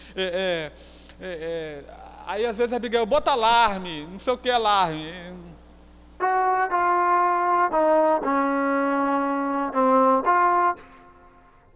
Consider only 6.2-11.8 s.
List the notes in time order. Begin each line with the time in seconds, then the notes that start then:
6.20 F#4
6.70 F4
7.71 D#4
8.23 C#4
9.72 C4
10.25 F4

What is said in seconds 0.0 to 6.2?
É, é, é, é, aí às vezes a Abigail bota alarme, não sei o que é alarme.